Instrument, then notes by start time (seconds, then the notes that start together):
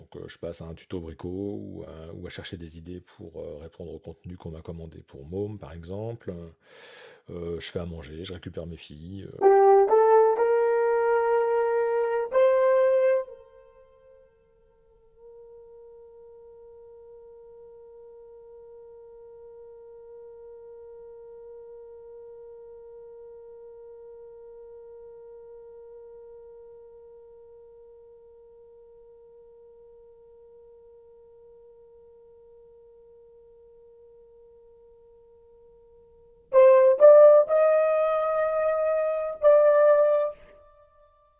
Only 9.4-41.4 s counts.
horn
9.40 G4
9.88 A4
10.37 A#4
12.31 C5
13.28 A#4
36.52 C5
36.99 D5
37.47 D#5
39.40 D5